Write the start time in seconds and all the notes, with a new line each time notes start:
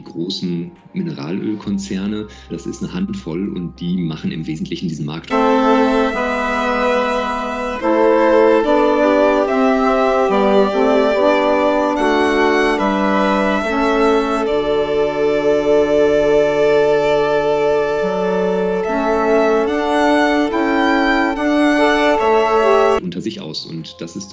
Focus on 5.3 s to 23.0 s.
5.30 A3 C4 A4 E5
6.12 G#3 B3 B4
7.80 A3 E4 A4 C5
8.62 B3 D4 D5
9.03 G4
9.45 C4 E5
10.28 G3 B3 D5
10.72 A3 C4
11.14 B3 D4
11.96 A3 F#4 F#5
12.77 G3 B4 E5
13.63 A3 C#4 A4
14.45 D3 F#4 D5
18.01 F#3
18.84 A3 C#4 E5
19.66 D4 F#5
20.49 C#4 E4 G5
21.33 D4 F#5
21.75 A4 D5
22.18 A3 C#5 E5
22.60 G4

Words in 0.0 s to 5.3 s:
großen Mineralölkonzerne. Das ist eine Handvoll und die machen im Wesentlichen diesen Markt